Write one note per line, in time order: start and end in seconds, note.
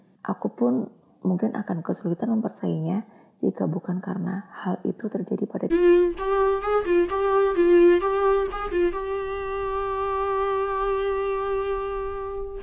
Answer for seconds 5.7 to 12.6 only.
5.70 6.14 F4
6.17 6.61 G4
6.61 6.85 G#4
6.85 7.08 F4
7.09 7.55 G4
7.55 8.01 F4
8.01 8.47 G4
8.51 8.71 G#4
8.71 8.92 F4
8.92 12.61 G4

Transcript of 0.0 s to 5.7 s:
Aku pun mungkin akan kesulitan mempercayainya jika bukan karena hal itu terjadi pada